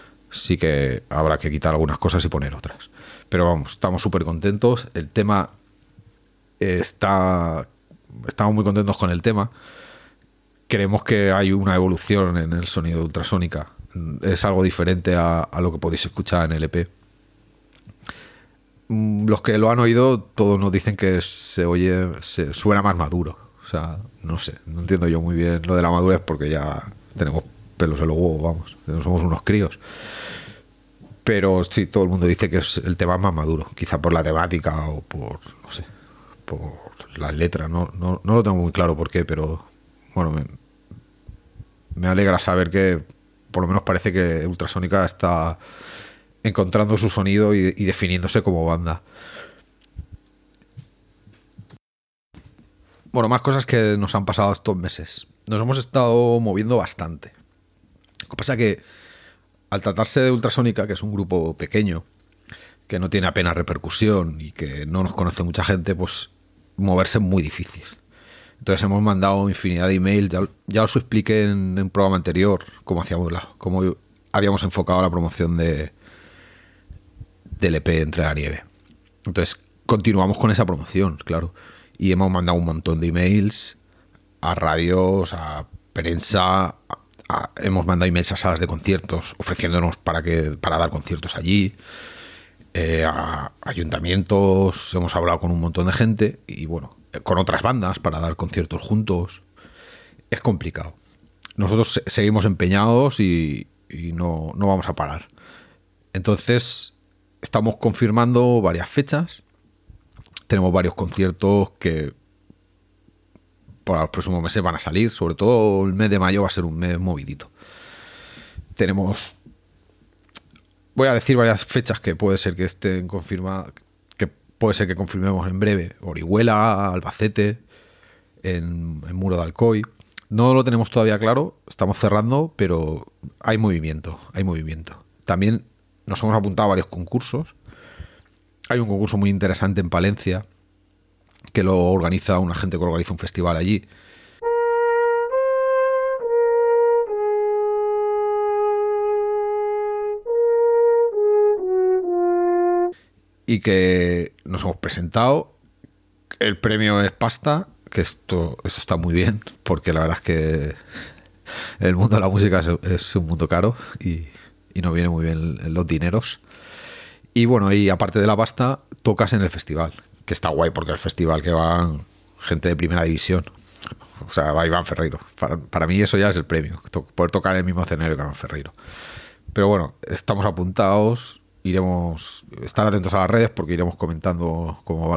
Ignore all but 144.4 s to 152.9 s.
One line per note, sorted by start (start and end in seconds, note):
144.42 145.30 A#4
145.30 146.20 C5
146.20 147.07 A#4
147.07 150.20 G#4
150.25 151.12 A#4
151.12 151.56 G#4
151.58 152.02 F#4
152.02 152.92 F4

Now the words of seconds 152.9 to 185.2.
y que nos hemos presentado. El premio es pasta, que esto eso está muy bien, porque la verdad es que el mundo de la música es, un mundo caro y, y no viene muy bien los dineros. Y bueno, y aparte de la pasta, tocas en el festival, que está guay porque el festival que van gente de primera división. O sea, va Iván Ferreiro. Para, mí eso ya es el premio, poder tocar en el mismo escenario que Iván Ferreiro. Pero bueno, estamos apuntados, iremos, estar atentos a las redes porque iremos comentando cómo va